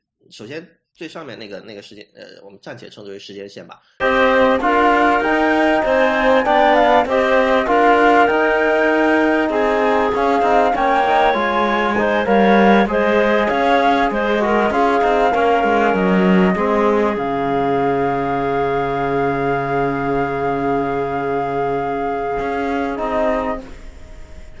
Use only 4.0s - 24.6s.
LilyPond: <<
  \new Staff \with { instrumentName = "flute" } { \time 4/4 \tempo 4 = 98 dis''4 f''4 g''4 gis''4 | g''8 f''8 dis''4 f''4 g''4~ | g''4 gis''4 f''4 g''4 | gis''4. f''4 dis''4 f''8~ |
f''8 dis''4 f''2 dis''8~ | dis''4. f''2~ f''8~ | f''1~ | f''2. dis''4 | }
  \new Staff \with { instrumentName = "clarinet" } { \time 4/4 c''4 ais'2 c''4 | d''4 c''4 ais'2~ | ais'4 gis'2 cis''4~ | cis''4 c''8 cis''4 c''4 cis''8~ |
cis''8 c''8 ais'8 gis'4 ais'4.~ | ais'8 gis'2.~ gis'8~ | gis'1~ | gis'1 | }
  \new Staff \with { instrumentName = "trombone" } { \time 4/4 g'4 f'4 dis'2 | d'4 g'4 f'4 dis'4~ | dis'2 cis'8 dis'8 cis'8 dis'8 | f'4 dis'8 ais'4 gis'4.~ |
gis'4 fis'8 f'8 dis'8 cis'4.~ | cis'8 c'4 cis'2~ cis'8~ | cis'1~ | cis'2. dis'4 | }
  \new Staff \with { instrumentName = "cello" } { \time 4/4 c'4 d'4 dis'4 c'4 | b4 c'4 d'4 dis'4~ | dis'4 c'4 cis'8 c'8 ais4 | gis4. g4 gis4 cis'8~ |
cis'8 gis4 cis'8 c'8 ais8 gis8 fis8~ | fis8 gis4 cis2~ cis8~ | cis1~ | cis2 cis'4 c'4 | }
>>